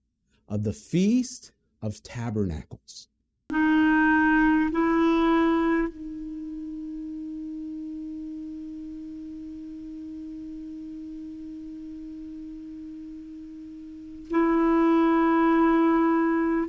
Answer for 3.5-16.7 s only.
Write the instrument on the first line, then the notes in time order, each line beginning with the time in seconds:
clarinet
3.50 D#4
4.71 E4
5.88 D#4
14.30 E4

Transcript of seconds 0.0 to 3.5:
of the Feast of Tabernacles.